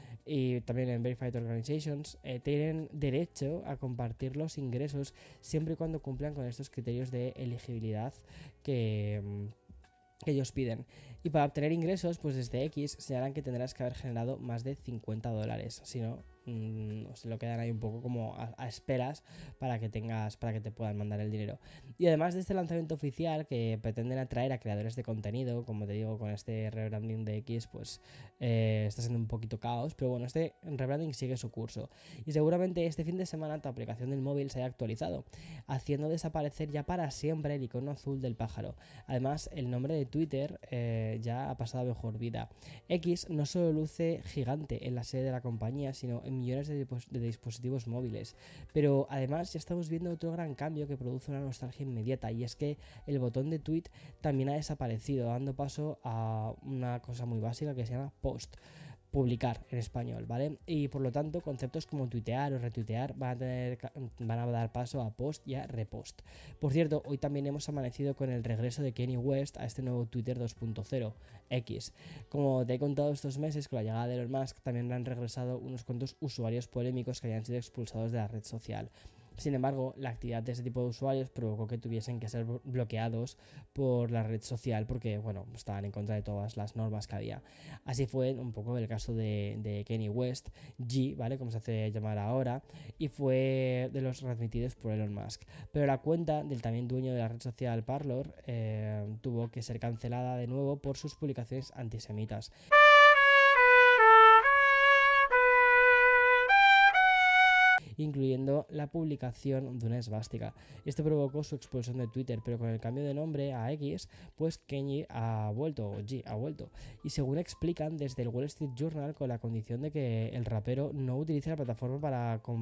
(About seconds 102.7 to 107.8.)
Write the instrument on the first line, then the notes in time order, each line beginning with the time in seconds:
trumpet
102.71 D5
103.14 C#5
103.55 B4
103.98 A4
104.42 C#5
105.30 B4
106.48 G5
106.93 F#5